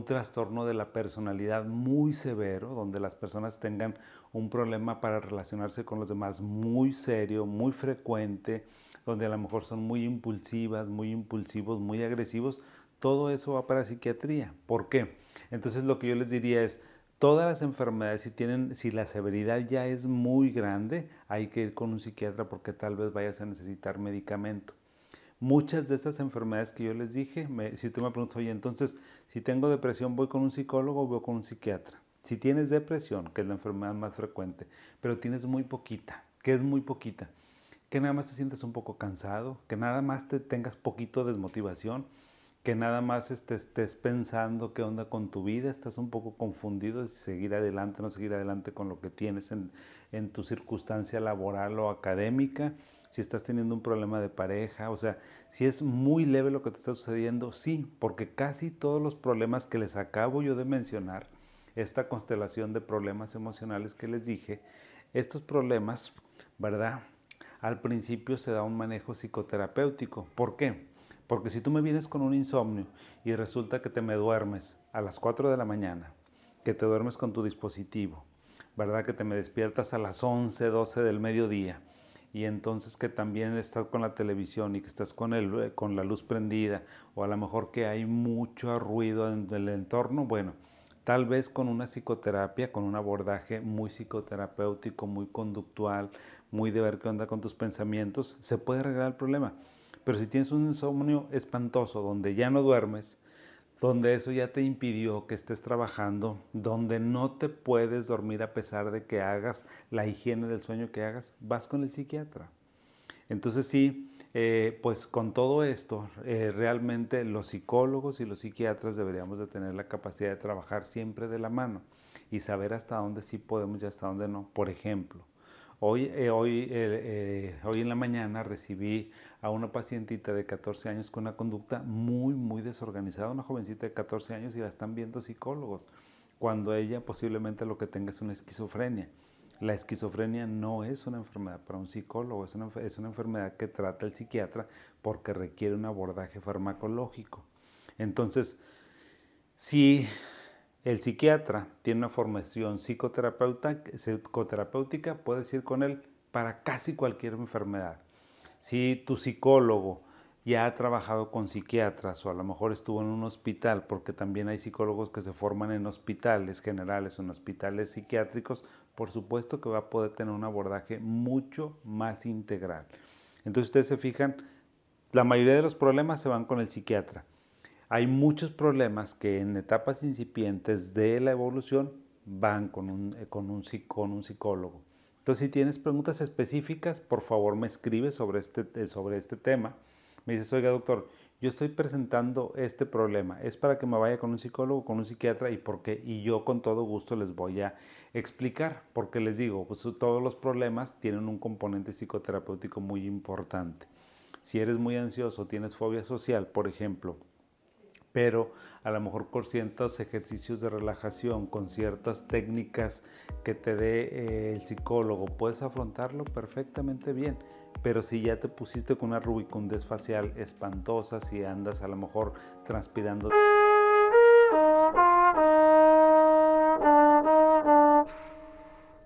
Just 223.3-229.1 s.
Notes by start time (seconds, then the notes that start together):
223.30 G#4
224.11 A#4
224.51 D#4
224.95 F4
225.35 D#4
226.82 D4
227.23 D#4
227.64 D4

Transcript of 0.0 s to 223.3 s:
trastorno de la personalidad muy severo, donde las personas tengan un problema para relacionarse con los demás muy serio, muy frecuente, donde a lo mejor son muy impulsivas, muy impulsivos, muy agresivos, todo eso va para psiquiatría. ¿Por qué? Entonces lo que yo les diría es, todas las enfermedades, si, tienen, si la severidad ya es muy grande, hay que ir con un psiquiatra porque tal vez vayas a necesitar medicamento. Muchas de estas enfermedades que yo les dije, si tú me preguntas, oye, entonces, si tengo depresión, ¿voy con un psicólogo o voy con un psiquiatra? Si tienes depresión, que es la enfermedad más frecuente, pero tienes muy poquita, que es muy poquita, que nada más te sientes un poco cansado, que nada más te tengas poquito desmotivación, que nada más estés, pensando qué onda con tu vida, estás un poco confundido si seguir adelante o no seguir adelante con lo que tienes en, en, tu circunstancia laboral o académica, si estás teniendo un problema de pareja, o sea, si es muy leve lo que te está sucediendo, sí, porque casi todos los problemas que les acabo yo de mencionar, esta constelación de problemas emocionales que les dije, estos problemas, ¿verdad? Al principio se da un manejo psicoterapéutico. ¿Por qué? Porque si tú me vienes con un insomnio y resulta que te me duermes a las 4 de la mañana, que te duermes con tu dispositivo, ¿verdad? Que te me despiertas a las 11, 12 del mediodía y entonces que también estás con la televisión y que estás con, el, con la luz prendida o a lo mejor que hay mucho ruido en el entorno, bueno, tal vez con una psicoterapia, con un abordaje muy psicoterapéutico, muy conductual, muy de ver qué onda con tus pensamientos, se puede arreglar el problema. Pero si tienes un insomnio espantoso donde ya no duermes, donde eso ya te impidió que estés trabajando, donde no te puedes dormir a pesar de que hagas la higiene del sueño que hagas, vas con el psiquiatra. Entonces sí, eh, pues con todo esto, eh, realmente los psicólogos y los psiquiatras deberíamos de tener la capacidad de trabajar siempre de la mano y saber hasta dónde sí podemos y hasta dónde no. Por ejemplo, Hoy, eh, hoy, hoy en la mañana recibí a una pacientita de 14 años con una conducta muy, muy desorganizada, una jovencita de 14 años y la están viendo psicólogos, cuando ella posiblemente lo que tenga es una esquizofrenia. La esquizofrenia no es una enfermedad para un psicólogo, es una, es una enfermedad que trata el psiquiatra porque requiere un abordaje farmacológico. Entonces, si el psiquiatra tiene una formación psicoterapéutica, puedes ir con él para casi cualquier enfermedad. Si tu psicólogo ya ha trabajado con psiquiatras o a lo mejor estuvo en un hospital, porque también hay psicólogos que se forman en hospitales generales o en hospitales psiquiátricos, por supuesto que va a poder tener un abordaje mucho más integral. Entonces ustedes se fijan, la mayoría de los problemas se van con el psiquiatra hay muchos problemas que en etapas incipientes de la evolución van con un, eh, con un, con un psicólogo. Entonces, si tienes preguntas específicas, por favor me escribes sobre este, sobre este tema. Me dices, oiga doctor, yo estoy presentando este problema. Es para que me vaya con un psicólogo, con un psiquiatra y por qué. Y yo con todo gusto les voy a explicar, porque les digo, pues todos los problemas tienen un componente psicoterapéutico muy importante. Si eres muy ansioso, tienes fobia social, por ejemplo, pero a lo mejor con ciertos ejercicios de relajación, con ciertas técnicas que te dé eh, el psicólogo, puedes afrontarlo perfectamente bien. Pero si ya te pusiste con una rubicundez facial espantosa, si andas a lo mejor transpirando